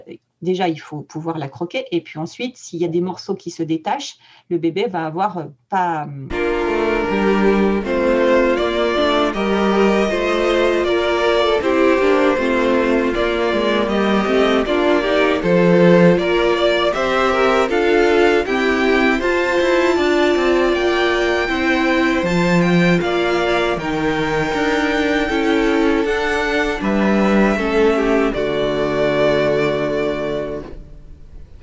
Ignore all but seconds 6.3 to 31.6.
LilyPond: <<
  \new Staff \with { instrumentName = "violin" } { \time 4/4 \tempo 4 = 79 ais'2 c''4 d''4 | dis''2 d''4 c''4~ | c''4 d''4 dis''4 d''4 | c''4 d''4 e''4 f''4 |
g''4 a''2 g''4~ | g''4 a''8 g''8 f''4 g''4~ | g''2 fis''4 e''4~ | e''4 d''2. | }
  \new Staff \with { instrumentName = "violin" } { \time 4/4 f'4 g'4 f'2 | ais'4 c''4 ais'8. a'16 g'4 | f'2 g'4 f'8 g'8 | a'4 ais'8 d''8 c''8 ais'8 a'4 |
g'4 c''4 d''2 | c''2 d''4 ais'4~ | ais'4 a'2 b'4 | a'8 g'8 fis'2. | }
  \new Staff \with { instrumentName = "viola" } { \time 4/4 d'2 c'4 ais8 d'8 | g'4 f'2 e'8 d'8 | c'4 ais4. c'8 d'8 dis'8 | f'2 g'4 f'4 |
c'4 f'2. | e'4 f'2 dis'4~ | dis'4 e'4 d'2 | cis'4 a2. | }
  \new Staff \with { instrumentName = "cello" } { \time 4/4 ais8 a8 g4 a4 ais8 a8 | g4 a4 ais4 c'8 ais8 | a4 ais8 gis8 g8 a8 ais4 | f4 ais4 c'4 d'4 |
e'4 f'8 e'8 d'8 c'8 ais4 | c'4 f4 ais4 dis4 | d'4 cis'4 d'4 g4 | a4 d2. | }
>>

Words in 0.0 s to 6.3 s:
que déjà il faut pouvoir la croquer et puis ensuite s'il y a des morceaux qui se détachent, le bébé va avoir euh, pas,